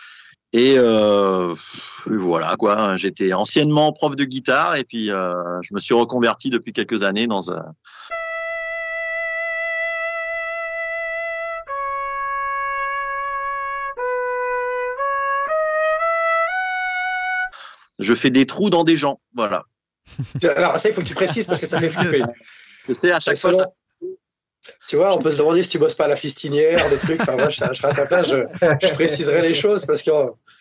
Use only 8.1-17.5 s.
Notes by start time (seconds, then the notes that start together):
8.10 E5
11.67 C#5
13.97 B4
14.96 C#5
15.48 D#5
15.98 E5
16.47 F#5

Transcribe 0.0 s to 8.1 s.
Et euh, voilà quoi. J'étais anciennement prof de guitare et puis euh, je me suis reconverti depuis quelques années dans un.